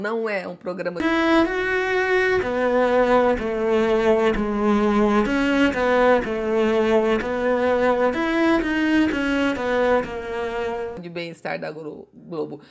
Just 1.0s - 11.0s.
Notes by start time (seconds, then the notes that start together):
1.00 E4
1.45 F#4
2.42 B3
3.39 A3
4.35 G#3
5.25 C#4
5.73 B3
6.24 A3
7.21 B3
8.13 E4
8.61 D#4
9.12 C#4
9.55 B3
10.03 A#3